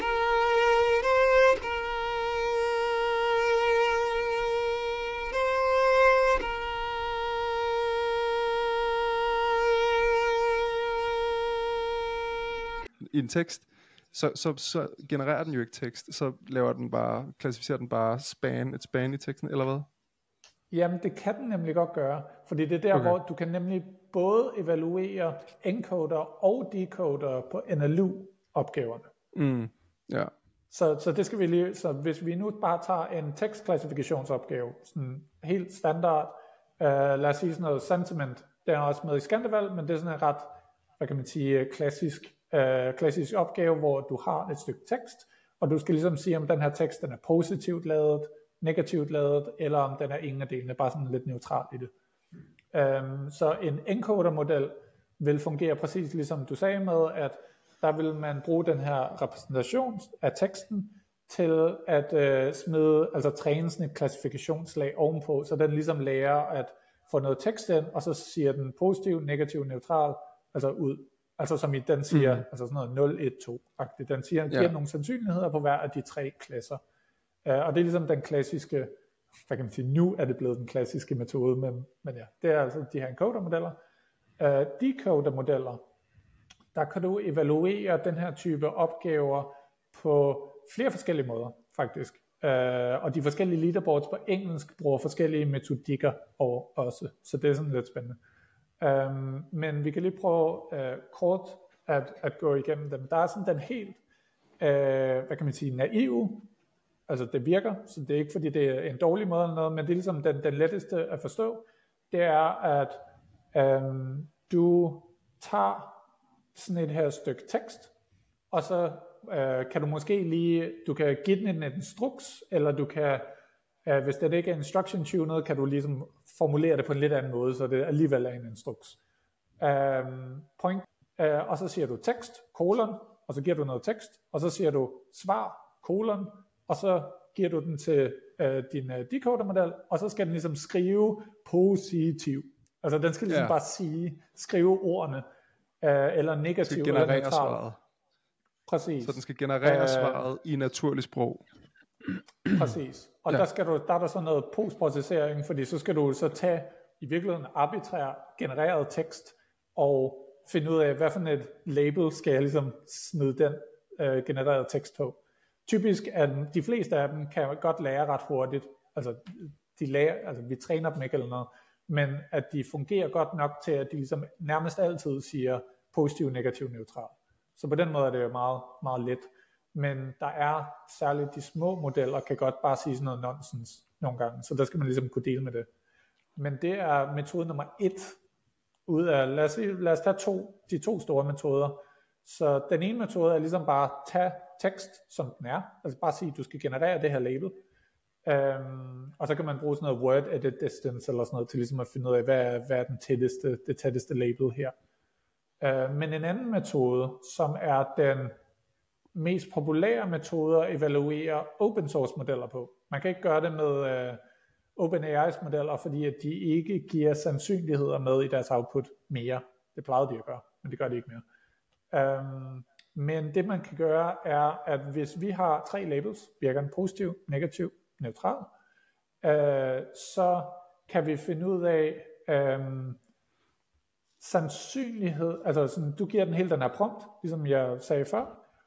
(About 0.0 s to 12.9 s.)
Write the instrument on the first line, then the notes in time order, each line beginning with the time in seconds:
violin
0.00 A#4
1.02 C5
1.62 A#4
5.32 C5
6.40 A#4